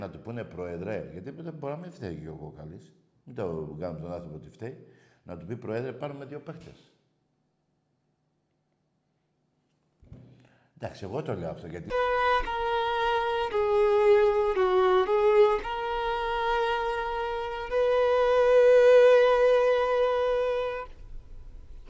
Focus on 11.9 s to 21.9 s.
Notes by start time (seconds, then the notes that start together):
11.90 B4
12.45 A#4
13.51 G#4
14.56 F#4
15.06 G#4
15.63 A#4
17.69 B4